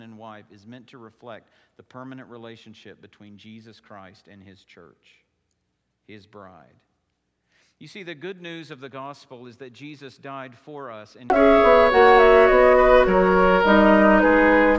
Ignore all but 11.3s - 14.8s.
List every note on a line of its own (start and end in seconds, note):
11.30 11.59 C#4
11.30 11.90 G#4
11.30 12.77 C#5
11.30 11.89 E5
11.63 11.92 B3
11.90 12.49 A#3
11.90 13.63 F#4
11.90 12.18 F#5
12.18 12.46 E5
12.46 13.06 B3
12.46 13.04 D#5
12.77 13.06 B4
13.05 13.64 F#3
13.05 14.22 A#4
13.05 13.63 C#5
13.64 14.22 G3
13.64 14.78 D#4
13.64 14.20 D#5
14.20 14.78 G#3
14.20 14.78 G#4
14.20 14.77 B4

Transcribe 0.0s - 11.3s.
and wife is meant to reflect the permanent relationship between Jesus Christ and his church, his bride. You see, the good news of the gospel is that Jesus died for us, and